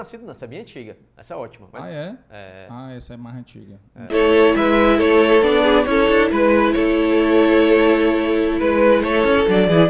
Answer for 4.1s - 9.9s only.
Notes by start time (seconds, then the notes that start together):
4.10 A3 E4 A4 C#5
4.55 G#3 B4 E5
4.97 A3 A4 C#5
5.42 B3 D4 D5
5.63 G#4
5.85 C#4 E4 A4 C#5
6.09 D4
6.31 G#3 B4
6.72 A3 A4 C#5
8.58 G#3 B4
9.02 A3 A4 C#5
9.23 C#4
9.47 F#3 D4 D5
9.67 E3 E4 G#4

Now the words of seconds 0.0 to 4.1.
nascido, não. Essa é bem antiga. Essa é ótima. Mas, ah, é? é? Ah, essa é mais antiga. É. Não